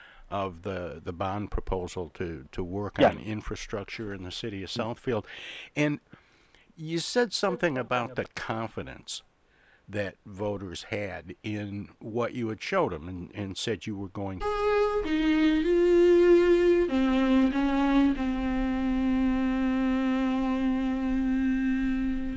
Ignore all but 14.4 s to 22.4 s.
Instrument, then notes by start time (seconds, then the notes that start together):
viola
14.41 G#4
15.04 D#4
15.63 F4
16.88 C4
17.51 C#4
18.16 C4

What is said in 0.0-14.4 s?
of the the bond proposal to to work Yeah. on infrastructure in the city of Southfield, and you said something about the confidence that voters had in what you had showed them and, and said you were going